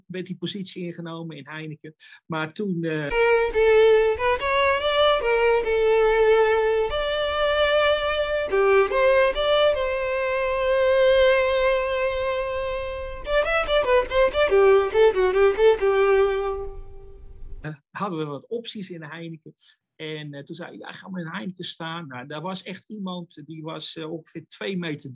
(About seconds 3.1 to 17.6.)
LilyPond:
\new Staff \with { instrumentName = "violin" } { \time 4/4 \tempo 4 = 142 ais'4 a'4. b'8 cis''4 | d''4 ais'4 a'2~ | a'4 d''2.~ | d''8. g'4 c''4 d''4 c''16~ |
c''1~ | c''1 | d''8 e''8 d''8 b'8 c''8 d''8 g'4 | a'8 fis'8 g'8 a'8 g'2 | }